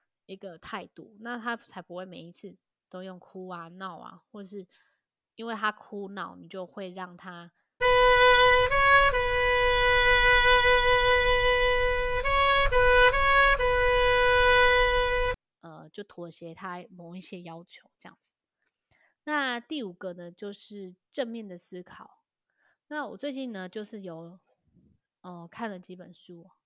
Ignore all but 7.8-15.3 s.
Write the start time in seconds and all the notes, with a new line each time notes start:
7.81 B4
8.69 C#5
9.12 B4
12.23 C#5
12.71 B4
13.12 C#5
13.58 B4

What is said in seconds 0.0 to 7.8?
一个态度，那他才不会每一次都用哭啊、闹啊，或是因为他哭闹，你就会让他